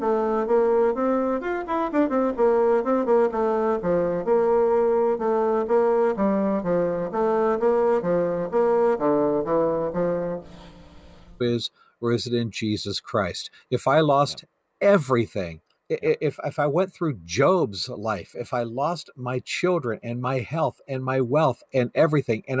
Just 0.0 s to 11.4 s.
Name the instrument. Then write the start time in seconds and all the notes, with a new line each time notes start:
bassoon
0.00 A3
0.47 A#3
0.94 C4
1.40 F4
1.67 E4
1.92 D4
2.09 C4
2.36 A#3
2.83 C4
3.05 A#3
3.31 A3
3.82 F3
4.24 A#3
5.18 A3
5.67 A#3
6.16 G3
6.63 F3
7.11 A3
7.59 A#3
8.02 F3
8.51 A#3
8.98 D3
9.44 E3
9.93 F3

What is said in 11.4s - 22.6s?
is, or is it in Jesus Christ? If I lost everything, I- i- if if I went through Job's life, if I lost my children and my health and my wealth and everything, and